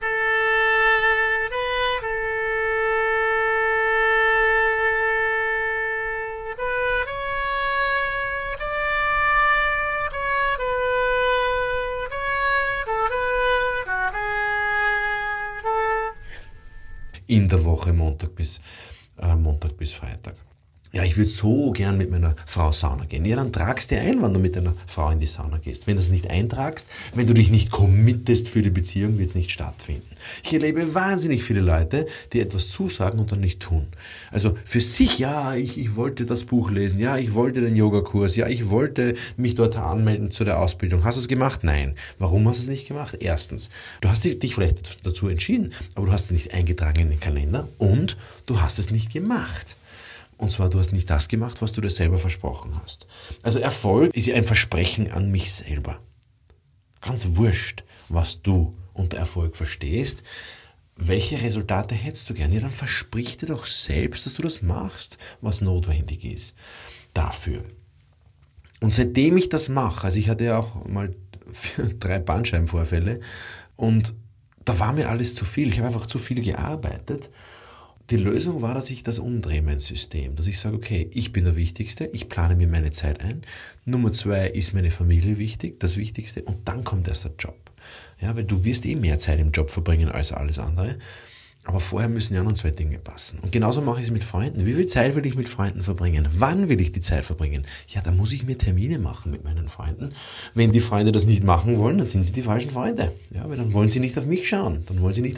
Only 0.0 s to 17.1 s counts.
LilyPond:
\new Staff \with { instrumentName = "oboe" } { \time 4/4 \tempo 4 = 119 a'2. b'4 | a'1~ | a'1~ | a'4 b'4 cis''2~ |
cis''4 d''2. | cis''4 b'2. | cis''4. a'8 b'4. fis'8 | gis'2. a'4 | }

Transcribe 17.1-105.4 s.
in der Woche, Montag bis, äh, Montag bis Freitag ja, ich würde so gern mit meiner Frau Sauna gehen. Ja, dann tragst du ein, wann du mit deiner Frau in die Sauna gehst. Wenn du es nicht eintragst, wenn du dich nicht committest für die Beziehung, wird es nicht stattfinden. Ich erlebe wahnsinnig viele Leute, die etwas zusagen und dann nicht tun. Also für sich, ja, ich, ich wollte das Buch lesen, ja, ich wollte den Yogakurs, ja, ich wollte mich dort anmelden zu der Ausbildung. Hast du es gemacht? Nein. Warum hast du es nicht gemacht? Erstens, du hast dich vielleicht dazu entschieden, aber du hast es nicht eingetragen in den Kalender und du hast es nicht gemacht. Und zwar, du hast nicht das gemacht, was du dir selber versprochen hast. Also Erfolg ist ja ein Versprechen an mich selber. Ganz wurscht, was du unter Erfolg verstehst. Welche Resultate hättest du gerne? Ja, dann versprich dir doch selbst, dass du das machst, was notwendig ist dafür. Und seitdem ich das mache, also ich hatte ja auch mal drei Bandscheibenvorfälle und da war mir alles zu viel. Ich habe einfach zu viel gearbeitet die Lösung war, dass ich das umdrehe, mein System. Dass ich sage, okay, ich bin der Wichtigste, ich plane mir meine Zeit ein. Nummer zwei ist meine Familie wichtig, das Wichtigste. Und dann kommt erst der Job. Ja, weil du wirst eh mehr Zeit im Job verbringen als alles andere. Aber vorher müssen die anderen zwei Dinge passen. Und genauso mache ich es mit Freunden. Wie viel Zeit will ich mit Freunden verbringen? Wann will ich die Zeit verbringen? Ja, da muss ich mir Termine machen mit meinen Freunden. Wenn die Freunde das nicht machen wollen, dann sind sie die falschen Freunde. Ja, weil dann wollen sie nicht auf mich schauen. Dann wollen sie nicht,